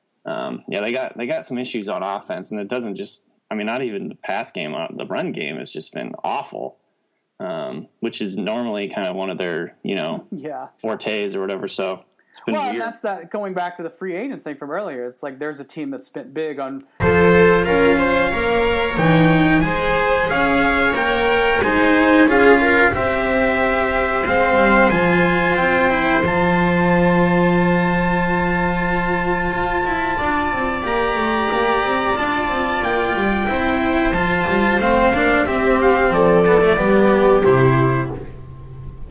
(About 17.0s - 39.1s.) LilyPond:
<<
  \new Staff \with { instrumentName = "trumpet" } { \time 4/4 \tempo 4 = 91 c''4 f''2 g''4 | gis''4 f''4 g''4 gis''4 | f''4 e''2 f''4 | gis''4 g''4 a''2~ |
a''1~ | a''4 ais''2 a''4 | g''2 a''4 f''4 | e''8 f''8 d''2 c''4 | }
  \new Staff \with { instrumentName = "viola" } { \time 4/4 a'4 ais'8 c''8 cis''2 | c''4 cis''2 c''4 | gis'8 ais'8 c''2.~ | c''1~ |
c''1 | d''1~ | d''4 c''2. | g'4 a'4 g'2 | }
  \new Staff \with { instrumentName = "cello" } { \time 4/4 f'2 ais'4 dis'4 | gis'2 ais'4 dis'4 | f'4 g'2 c'4 | f'4. e'8 f'2~ |
f'1~ | f'4 g'2 f'4~ | f'4 e'4 f'4 c'8 d'8 | c'4. b16 a16 b4 e'4 | }
  \new Staff \with { instrumentName = "double bass" } { \time 4/4 f4 cis'4 ais4 e4 | gis4 cis'4 ais4 gis4 | cis'4 c'2 gis8 g8 | f4 c'4 f2~ |
f2. f'8 e'8 | d'8 c'8 ais8 a8 ais8 c'8 d'8 c'8 | ais8 g8 c'4 f8 g8 a8 ais8 | c'4 f4 g4 c4 | }
>>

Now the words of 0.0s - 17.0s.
um, yeah, they got they got some issues on offense, and it doesn't just. I mean, not even the pass game. uh, The run game has just been awful, um, which is normally kind of one of their you know Yeah. fortes or whatever. So Well, and that's that going back to the free agent thing from earlier. It's like there's a team that spent big on